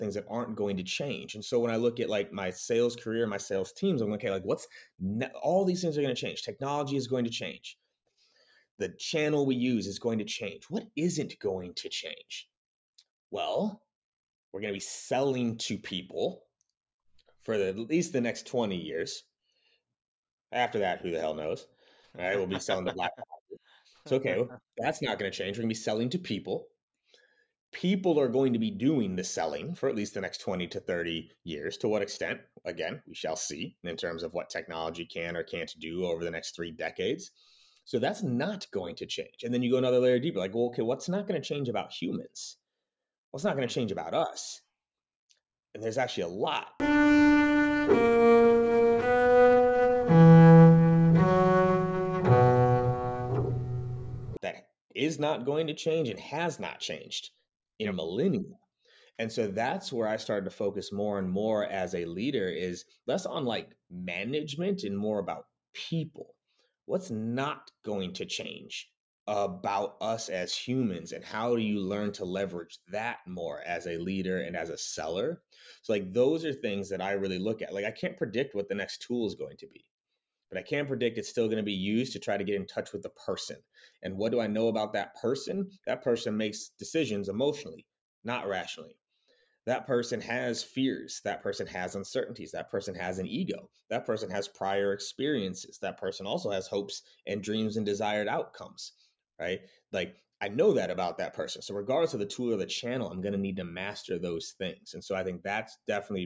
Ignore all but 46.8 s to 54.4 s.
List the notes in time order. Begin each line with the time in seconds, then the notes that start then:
46.80 D4
47.92 A#3
49.01 B3
50.08 E3
51.17 F#3
52.27 B2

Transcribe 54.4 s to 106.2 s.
that is not going to change and has not changed in a millennia. And so that's where I started to focus more and more as a leader is less on like management and more about people. What's not going to change about us as humans and how do you learn to leverage that more as a leader and as a seller? So like those are things that I really look at. Like I can't predict what the next tool is going to be but I can predict it's still going to be used to try to get in touch with the person. And what do I know about that person? That person makes decisions emotionally, not rationally. That person has fears. That person has uncertainties. That person has an ego. That person has prior experiences. That person also has hopes and dreams and desired outcomes, right? Like I know that about that person. So regardless of the tool or the channel, I'm going to need to master those things. And so I think that's definitely